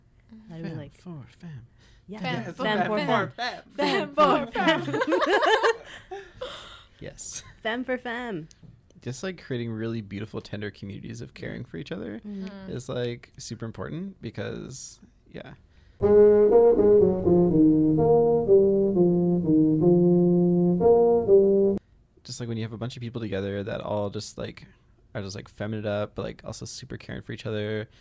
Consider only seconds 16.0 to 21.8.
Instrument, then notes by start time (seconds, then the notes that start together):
tuba
16.01 G#3
16.50 A#3
16.77 G#3
16.99 F#3
17.25 F3
17.50 D#3
17.97 A#3
18.46 G3
18.94 F3
19.43 D#3
19.81 F3
20.80 A#3
21.26 G3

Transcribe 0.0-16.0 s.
How do we like for fam. yeah, Femme femme for femme, fam. femme for femme, Yes. femme for femme. Just like creating really beautiful, tender communities of caring for each other is like super important because, yeah,